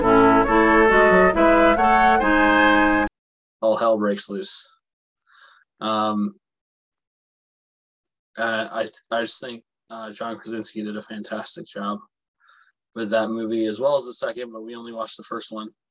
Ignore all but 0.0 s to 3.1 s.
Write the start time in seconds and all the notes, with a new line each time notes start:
0.00 A2 C#4 E4 A4
0.43 A3 E4 A4 C#5
0.87 G#3 F#4 D#5
1.10 F#3
1.32 G#3 E4 B4 E5
1.76 A3 A4 C#5 F#5
2.19 G#3 D#4 C5 G#5